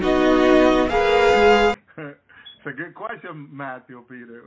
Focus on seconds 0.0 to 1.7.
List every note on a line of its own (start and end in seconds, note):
0.00 0.89 B3
0.00 0.88 D#4
0.00 0.87 F#4
0.00 0.89 D#5
0.89 1.33 A#3
0.89 1.74 G#4
0.89 1.74 B4
0.89 1.74 F5
1.34 1.74 G#3